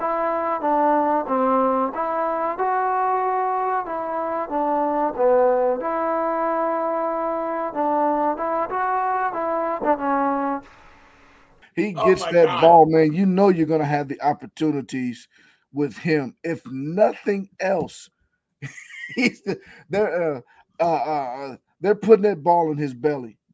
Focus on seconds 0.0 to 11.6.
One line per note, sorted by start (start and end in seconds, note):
0.00 0.60 E4
0.60 1.25 D4
1.27 1.92 C4
1.94 2.57 E4
2.57 3.86 F#4
3.86 4.49 E4
4.49 5.13 D4
5.16 5.80 B3
5.80 7.73 E4
7.73 8.37 D4
8.37 8.69 E4
8.69 9.33 F#4
9.33 9.81 E4
9.83 9.97 D4
9.97 10.62 C#4